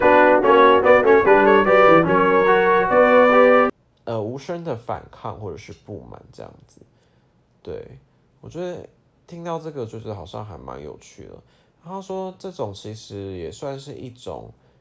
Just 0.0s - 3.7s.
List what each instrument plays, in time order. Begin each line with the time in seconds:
0.00 tuba B3, trombone D4, horn F#4, trumpet B4
0.42 tuba A#3, trombone C#4, trumpet C#5
0.82 trombone B3, tuba B3, trumpet D5
1.02 tuba A3, trombone C#4, trumpet C#5
1.25 tuba G3, trombone D4, horn G4, trumpet B4
1.44 horn A4, trumpet C#5
1.65 tuba F#3, trombone G4, horn B4, trumpet D5
1.87 tuba E3
2.03 tuba F#3, trombone C#4, horn A#4, trumpet C#5
2.46 trombone F#4
2.87 tuba B3, horn B4, trumpet D5
3.31 trombone G4